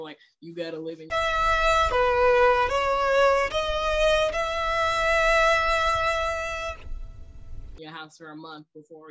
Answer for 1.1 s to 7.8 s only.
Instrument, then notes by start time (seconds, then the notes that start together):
violin
1.10 E5
1.91 B4
2.69 C#5
3.50 D#5
4.32 E5